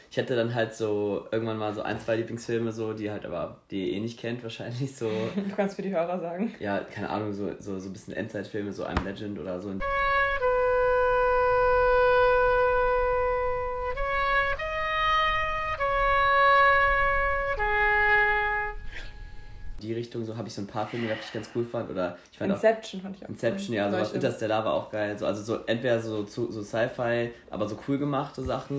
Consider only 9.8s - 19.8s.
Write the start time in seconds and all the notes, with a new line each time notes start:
9.80 C#5
10.40 B4
13.95 C#5
14.58 D#5
15.78 C#5
17.57 G#4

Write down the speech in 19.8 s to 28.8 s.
die Richtung. So habe ich so ein paar Filme gehabt, die ich ganz cool fand. Oder ich fand Inception auch, fand ich auch Inception, cool. ja, sowas. Interstellar war auch geil. So, also so entweder so, so, so Sci-Fi, aber so cool gemachte Sachen.